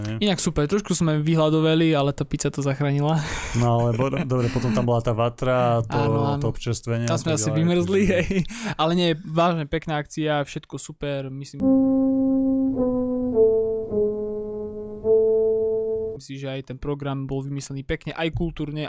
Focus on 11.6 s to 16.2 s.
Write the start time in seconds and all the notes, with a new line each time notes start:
11.60 C4
12.76 B3
13.32 A3
13.90 G#3
15.03 A3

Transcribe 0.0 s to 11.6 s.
nie? Inak super, trošku sme vyhľadovali, ale tá pizza to zachránila. No ale bo, dobre, potom tam bola tá vatra, to, áno, áno. to občerstvenie. Tam sme asi vymrzli, hej. Ale nie, vážne pekná akcia, všetko super, myslím